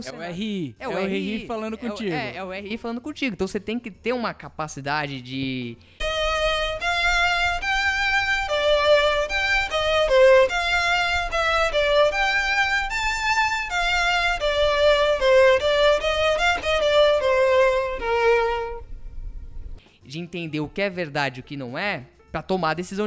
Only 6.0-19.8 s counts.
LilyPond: \new Staff \with { instrumentName = "violin" } { \time 4/4 \tempo 4 = 150 dis''2 f''2 | g''2~ g''16 d''4.~ d''16~ | d''16 g''4 dis''4 c''4 f''8.~ | f''4~ f''16 e''4 d''4 g''8.~ |
g''4~ g''16 a''2 f''8.~ | f''4 d''2 c''4 | d''4 dis''4 f''8 dis''8 d''4 | c''2 ais'2 | }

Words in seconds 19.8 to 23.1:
de entender o que é verdade e o que não é para tomar a decisão